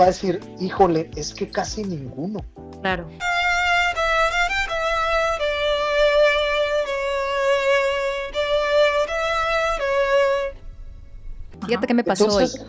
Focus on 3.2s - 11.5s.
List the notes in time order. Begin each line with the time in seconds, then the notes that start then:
3.20 F5
3.95 E5
4.30 F5
4.48 G5
4.69 E5
5.39 D5
6.85 C#5
8.33 D5
9.07 E5
9.79 C#5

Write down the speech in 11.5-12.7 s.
Fíjate qué me pasó hoy.